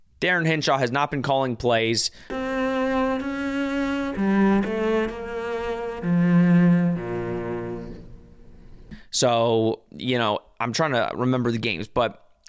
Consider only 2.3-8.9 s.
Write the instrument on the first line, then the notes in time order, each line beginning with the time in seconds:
cello
2.30 C4
3.20 C#4
4.16 G3
4.64 A3
5.09 A#3
6.02 F3
6.96 A#2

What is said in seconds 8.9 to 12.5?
So, you know, I'm trying to remember the games, but